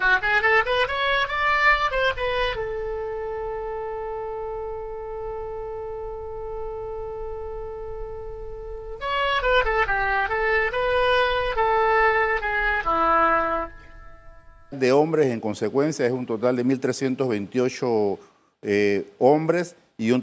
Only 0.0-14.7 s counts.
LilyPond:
\new Staff \with { instrumentName = "oboe" } { \time 4/4 \tempo 4 = 140 fis'8 gis'8 a'8 b'8 cis''4 d''4~ | d''8 c''8 b'4 a'2~ | a'1~ | a'1~ |
a'1~ | a'4 cis''4 b'8 a'8 g'4 | a'4 b'2 a'4~ | a'4 gis'4 e'2 | }